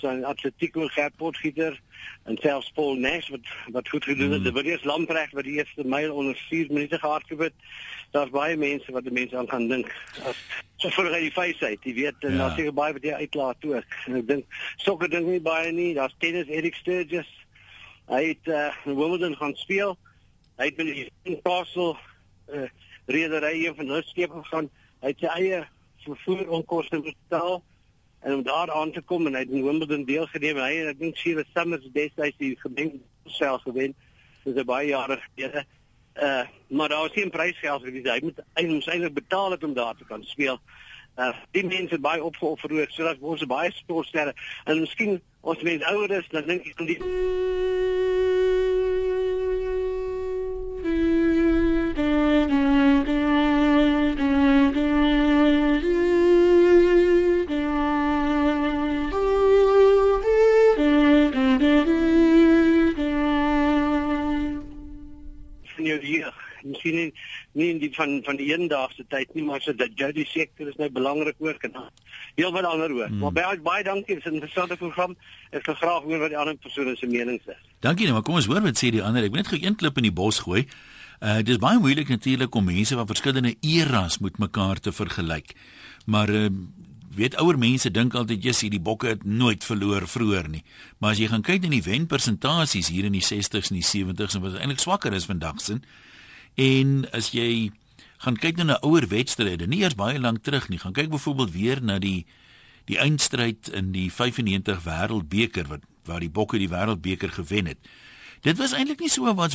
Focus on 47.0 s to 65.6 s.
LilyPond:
\new Staff \with { instrumentName = "viola" } { \time 4/4 \tempo 4 = 109 fis'1~ | fis'2. e'4~ | e'4 d'4 cis'4 d'4~ | d'4 cis'4 d'2 |
f'2. d'4~ | d'2 g'2 | a'4 d'4 c'8 d'8 e'4~ | e'4 d'2. | }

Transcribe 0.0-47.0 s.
zijn atletiek ook Gertpotgieter en selfs Paul Nash wat wat goed gedoen het. Mm. Die Williams Lamprecht wat die eerste myl onder 4 minute gehardloop het. Daar's baie mense wat die mense aan gaan dink. As so vir die feesheid, jy weet, en ja. daar's seker baie wat jy uitlaat. En ek dink sokker dink nie baie nie. Daar's tennis Eric Sturgis. Hy het uh, Wimbledon gaan speel. Hy het met die Newcastle uh, redery een van hulle skepe gegaan. Hy het sy eie vervoer onkoste betaal en om daar aan te kom en hy het in Wimbledon deelgeneem. Hy het ek dink Sheila Summers destyds die gewen self gewen. Dis 'n baie jare gelede. Uh maar daar was geen prysgeld vir die hy moet eintlik betaal het om daar te kan speel. Uh die mense het baie opgeoffer oor sodat ons baie sportsterre en miskien ons mense ouer is dan dink ek aan die